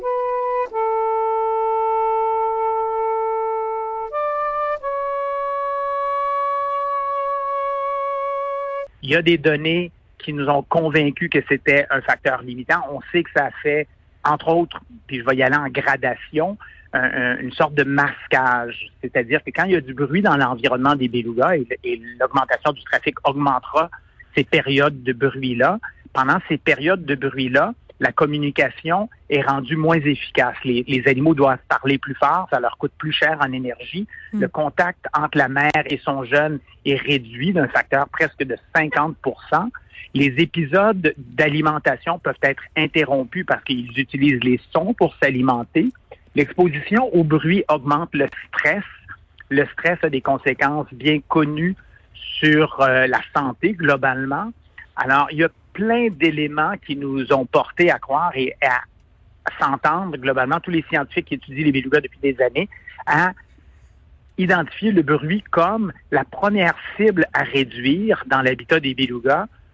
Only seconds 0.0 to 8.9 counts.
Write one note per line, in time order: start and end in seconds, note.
0.00 0.68 B4
0.70 4.10 A4
4.10 4.79 D5
4.80 8.87 C#5